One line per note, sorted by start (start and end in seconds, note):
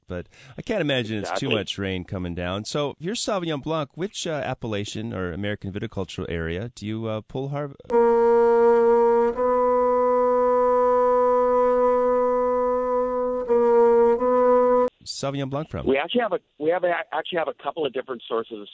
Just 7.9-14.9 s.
7.90 9.33 A#3
9.34 13.45 B3
13.47 14.17 A#3
14.17 14.88 B3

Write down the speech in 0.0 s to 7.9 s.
but I can't imagine exactly. it's too much rain coming down. So, your Sauvignon Blanc, which uh, appellation or American viticultural area do you uh, pull Har-